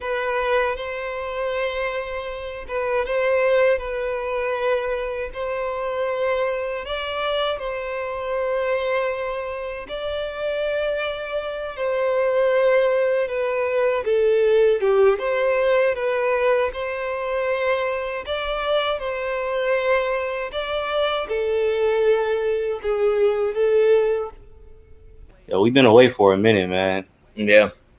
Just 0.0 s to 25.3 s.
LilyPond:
\new Staff \with { instrumentName = "violin" } { \time 4/4 \tempo 4 = 79 b'4 c''2~ c''8 b'8 | c''4 b'2 c''4~ | c''4 d''4 c''2~ | c''4 d''2~ d''8 c''8~ |
c''4. b'4 a'4 g'8 | c''4 b'4 c''2 | d''4 c''2 d''4 | a'2 gis'4 a'4 | }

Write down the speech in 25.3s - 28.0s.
Yo, we've been away for a minute, man. Yeah,